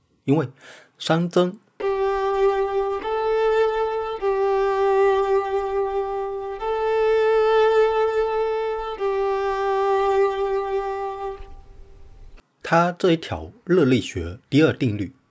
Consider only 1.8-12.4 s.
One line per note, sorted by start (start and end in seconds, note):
1.80 3.00 G4
3.02 4.19 A4
4.19 6.58 G4
6.58 8.97 A4
8.97 11.37 G4